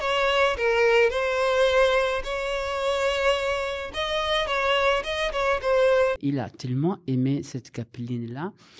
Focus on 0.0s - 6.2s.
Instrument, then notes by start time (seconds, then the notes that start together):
violin
0.00 C#5
0.56 A#4
1.10 C5
2.23 C#5
3.94 D#5
4.47 C#5
5.03 D#5
5.32 C#5
5.61 C5